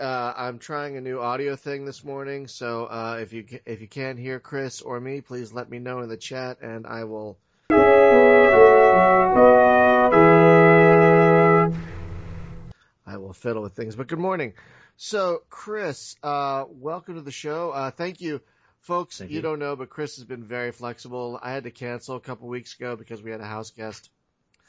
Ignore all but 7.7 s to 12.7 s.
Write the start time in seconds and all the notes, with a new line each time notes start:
7.70 G#4 C#5 E5
7.76 C#4
8.10 B3
8.52 A3 F#4
8.93 F#3
9.32 B3 B4 D#5
10.11 E3 G#4 E5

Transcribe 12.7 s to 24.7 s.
I will fiddle with things. But good morning. So, Chris, uh, welcome to the show. Uh, thank you, folks. Thank you, you don't know, but Chris has been very flexible. I had to cancel a couple weeks ago because we had a house guest.